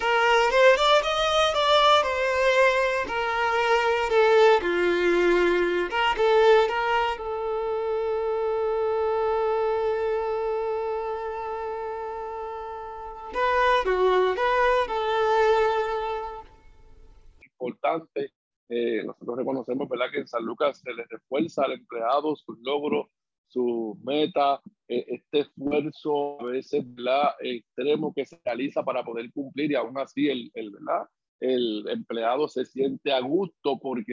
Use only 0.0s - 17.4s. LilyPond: \new Staff \with { instrumentName = "violin" } { \time 4/4 \tempo 4 = 117 ais'4 c''8 d''8 dis''4 d''4 | c''2 ais'2 | a'4 f'2~ f'8 ais'8 | a'4 ais'4 a'2~ |
a'1~ | a'1~ | a'2 b'4 fis'4 | b'4 a'2. | }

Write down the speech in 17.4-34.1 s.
importante eh, nosotros reconocemos ¿verdad? que en San Lucas se le refuerza al empleado sus logros, su meta, eh, este esfuerzo a veces ¿verdad? extremo que se realiza para poder cumplir y aún así el, el, ¿verdad? el empleado se siente a gusto porque